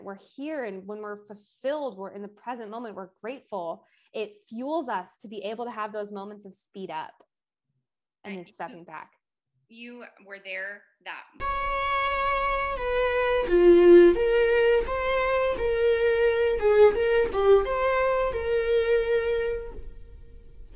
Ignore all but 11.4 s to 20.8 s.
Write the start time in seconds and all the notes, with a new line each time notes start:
11.40 C#5
12.77 B4
13.47 F4
14.15 A#4
14.86 C5
15.58 A#4
16.59 G#4
16.95 A#4
17.32 G4
17.65 C5
18.33 A#4